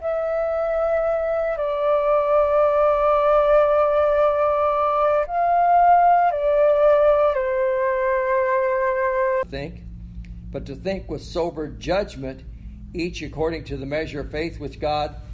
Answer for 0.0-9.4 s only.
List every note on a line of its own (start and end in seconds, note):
0.00 1.57 E5
1.57 5.25 D5
5.26 6.31 F5
6.31 7.34 D5
7.34 9.43 C5